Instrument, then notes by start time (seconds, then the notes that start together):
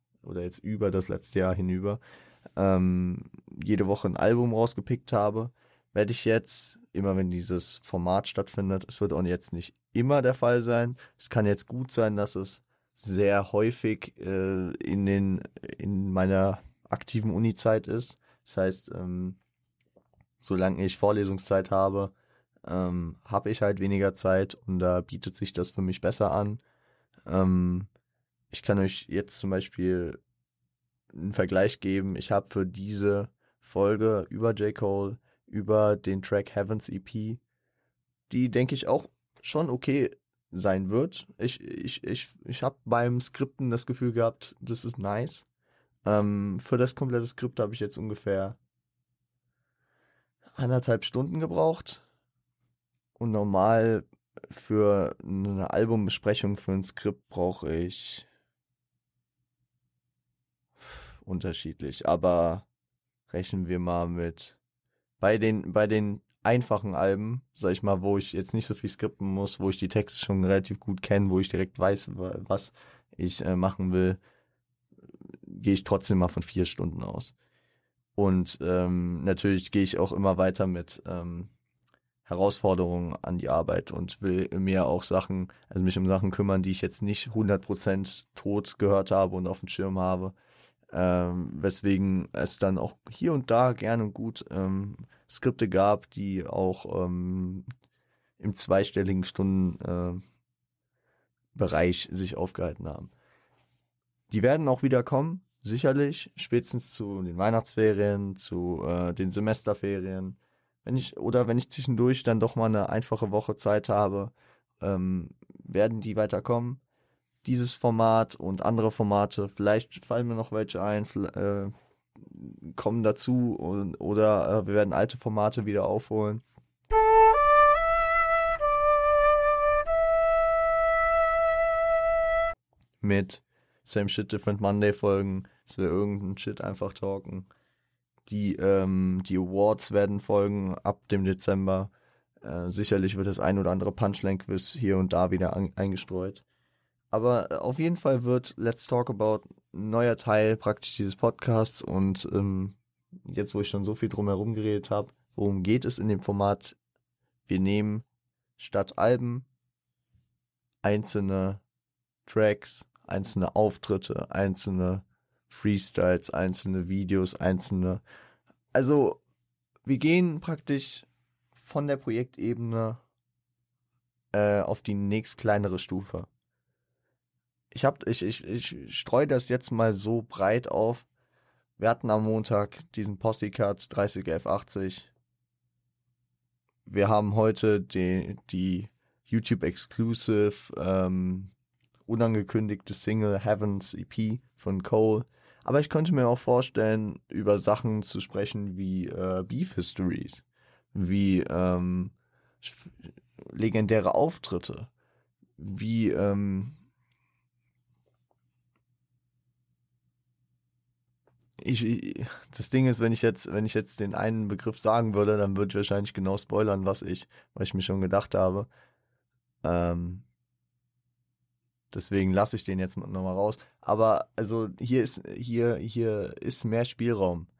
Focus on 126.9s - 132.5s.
flute
126.91 A4
127.33 D5
127.74 E5
128.59 D5
129.85 E5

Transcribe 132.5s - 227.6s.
mit Same Shit Different Monday Folgen, dass wir irgendeinen Shit einfach talken. Die ähm, die Awards werden folgen ab dem Dezember. Äh, sicherlich wird das ein oder andere Punchline Quiz hier und da wieder eingestreut. Aber äh, auf jeden Fall wird Let's Talk About ein neuer Teil praktisch dieses Podcasts und ähm, jetzt wo ich schon so viel drumherum geredet habe, worum geht es in dem Format? Wir nehmen statt Alben einzelne Tracks, einzelne Auftritte, einzelne Freestyles, einzelne Videos, einzelne. Also wir gehen praktisch von der Projektebene äh, auf die nächst kleinere Stufe. Ich hab, ich, ich, ich streue das jetzt mal so breit auf, wir hatten am Montag diesen Posse-Cut 30F80. Wir haben heute die, die YouTube-Exclusive, ähm, unangekündigte Single Heavens EP von Cole. Aber ich könnte mir auch vorstellen, über Sachen zu sprechen wie äh, Beef Histories, wie ähm, legendäre Auftritte, wie ähm, ich, ich, das Ding ist, wenn ich jetzt, wenn ich jetzt den einen Begriff sagen würde, dann würde ich wahrscheinlich genau spoilern, was ich, was ich mir schon gedacht habe. Ähm, deswegen lasse ich den jetzt nochmal raus. Aber also hier ist, hier, hier ist mehr Spielraum.